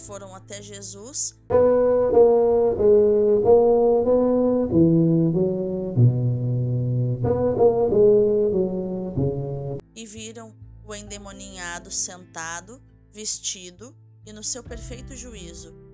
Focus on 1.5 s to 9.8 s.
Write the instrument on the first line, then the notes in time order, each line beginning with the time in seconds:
tuba
1.50 B3
2.12 A#3
2.78 G#3
3.44 A#3
4.04 B3
4.72 E3
5.33 F#3
5.95 B2
7.23 B3
7.57 A#3
7.90 G#3
8.52 F#3
9.16 C#3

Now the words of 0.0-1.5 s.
foram até Jesus